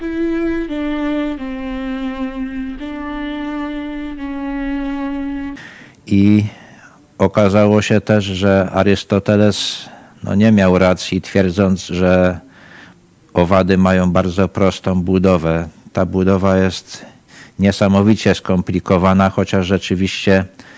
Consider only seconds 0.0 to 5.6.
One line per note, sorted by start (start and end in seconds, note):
0.00 0.68 E4
0.68 1.38 D4
1.38 2.77 C4
2.79 4.17 D4
4.17 5.56 C#4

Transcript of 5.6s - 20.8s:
I okazało się też, że Arystoteles no, nie miał racji, twierdząc, że owady mają bardzo prostą budowę. Ta budowa jest niesamowicie skomplikowana, chociaż rzeczywiście